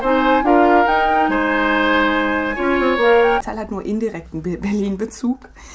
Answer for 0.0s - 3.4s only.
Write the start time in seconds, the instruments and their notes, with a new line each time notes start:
0.00 bassoon C4, clarinet D#4, oboe C5, flute G#5
0.42 bassoon D4, clarinet F4, oboe A#4, flute F5
0.84 clarinet D#4, bassoon D#4, flute G5
1.28 bassoon G#3, oboe C5, flute G#5
2.55 bassoon C#4, clarinet F4, oboe C#5
2.79 bassoon C4
2.97 bassoon A#3, clarinet A#4, flute F5
3.23 flute G5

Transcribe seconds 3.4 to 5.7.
Zahl hat nur indirekten Berlin-Bezug.